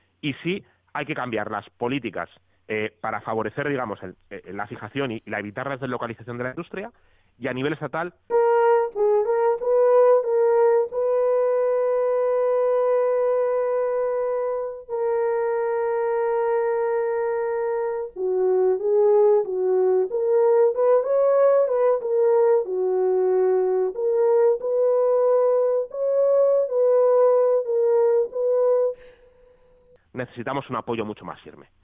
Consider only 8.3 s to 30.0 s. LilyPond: \new Staff \with { instrumentName = "horn" } { \time 4/4 \tempo 4 = 93 ais'4 gis'8 ais'8 b'4 ais'4 | b'1~ | b'2~ b'16 ais'4.~ ais'16~ | ais'2.~ ais'16 fis'8.~ |
fis'16 gis'4 fis'4 ais'4 b'8 cis''16~ | cis''8. b'8 ais'4 fis'4.~ fis'16~ | fis'16 ais'4 b'2 cis''8.~ | cis''8 b'4. ais'4 b'4 | }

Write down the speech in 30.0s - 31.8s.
necesitamos un apoyo mucho más firme.